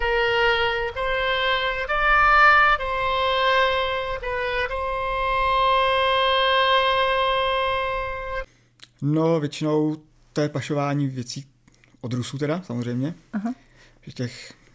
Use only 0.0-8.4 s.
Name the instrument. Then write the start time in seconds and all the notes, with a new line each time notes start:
oboe
0.00 A#4
0.95 C5
1.87 D5
2.78 C5
4.21 B4
4.69 C5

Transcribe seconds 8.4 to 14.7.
No, většinou to je pašování věcí od Rusů teda, samozřejmě. Aha. Že těch,